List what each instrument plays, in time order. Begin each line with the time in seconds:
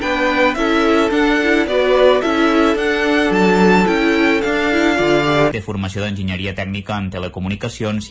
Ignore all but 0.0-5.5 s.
0.00 cello B3, viola D4, violin B4 G5
0.54 cello C#4, viola E4, violin A4 E5
1.10 viola D4, cello D4, violin F#5
1.43 viola E4
1.66 cello B3, viola F#4, violin B4 D5
2.21 cello C#4, viola E4, violin A4 E5
2.75 cello D4, viola D4, violin F#5
3.30 cello F#3, violin A5
3.86 cello C#4, viola E4, violin G5
4.41 viola D4, cello D4, violin F5
4.71 viola E4
4.95 cello D3, viola F4, violin D5
5.24 viola G4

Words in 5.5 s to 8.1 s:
té formació d'enginyeria tècnica en telecomunicacions